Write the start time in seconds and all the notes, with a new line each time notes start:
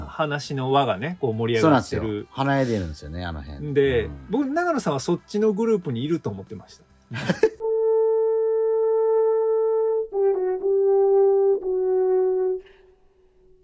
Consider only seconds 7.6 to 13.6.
7.60 A4
10.11 G4
10.34 F#4
10.60 G4
11.61 F#4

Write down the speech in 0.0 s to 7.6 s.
話の輪がねこう盛り上がってる。離れてるんですよね、あの辺。で、うん。僕長野さんはそっちのグループにいると思ってました